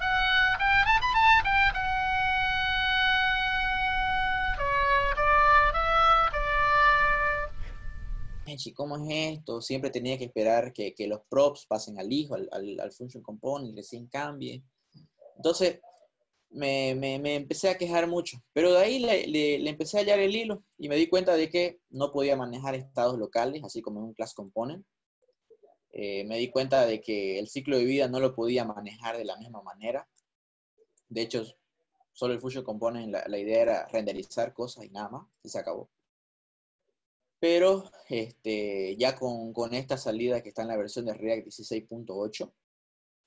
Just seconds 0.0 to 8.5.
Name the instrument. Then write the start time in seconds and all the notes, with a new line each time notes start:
oboe
0.00 F#5
0.59 G5
0.85 A5
1.01 B5
1.14 A5
1.44 G5
1.74 F#5
4.57 C#5
5.16 D5
5.72 E5
6.32 D5